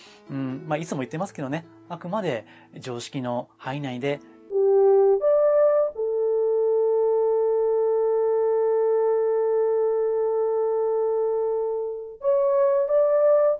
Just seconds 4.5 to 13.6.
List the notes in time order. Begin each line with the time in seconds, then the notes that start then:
4.50 G4
5.20 D5
5.95 A4
12.21 C#5
12.88 D5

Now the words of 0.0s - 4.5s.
うん、まあ、いつも言ってますけどね、あくまで常識の範囲内で、